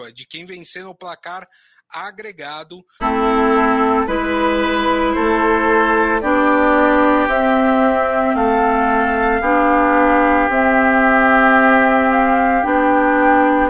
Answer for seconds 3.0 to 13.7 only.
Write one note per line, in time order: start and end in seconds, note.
3.00 4.07 A3
3.00 4.07 C4
3.00 4.05 E4
3.00 4.07 A4
4.07 5.14 G#3
4.07 6.21 E4
4.07 5.12 B4
4.07 5.14 B4
5.12 6.23 A3
5.12 6.21 A4
5.12 6.19 C5
6.20 7.27 B3
6.20 7.29 D4
6.20 8.35 G4
6.20 7.27 D5
7.27 8.34 C4
7.27 9.43 C4
7.27 8.35 E5
8.35 9.41 A3
8.35 9.41 A4
8.35 10.49 F5
9.41 10.48 B3
9.41 10.50 D4
9.41 13.69 G4
10.49 12.63 C4
10.49 12.10 E5
12.10 12.63 F5
12.63 13.70 B3
12.63 13.70 D4
12.63 13.70 G5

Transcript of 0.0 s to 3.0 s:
É de quem vencer no placar agregado